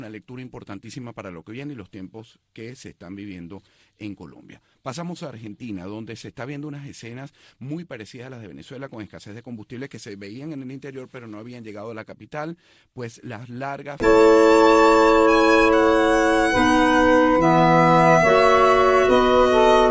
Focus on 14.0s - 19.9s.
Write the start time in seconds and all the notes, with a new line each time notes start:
14.00 A3 E4 C#5 A5
15.27 G#5
15.72 F#5
16.51 B3 D#4 B4
17.36 E3 B3 E5
18.21 A#3 F#4 C#5
19.07 B3 B4 D#5
19.50 A4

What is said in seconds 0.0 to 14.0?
una lectura importantísima para lo que viene y los tiempos que se están viviendo en Colombia. Pasamos a Argentina, donde se está viendo unas escenas muy parecidas a las de Venezuela, con escasez de combustible que se veían en el interior, pero no habían llegado a la capital, pues las largas